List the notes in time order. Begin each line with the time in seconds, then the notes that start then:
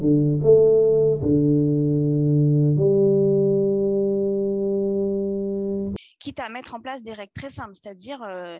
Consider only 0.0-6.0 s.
0.00 D3
0.42 A3
1.22 D3
2.76 G3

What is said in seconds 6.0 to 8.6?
quitte à mettre en place des règles très simples, c'est-à-dire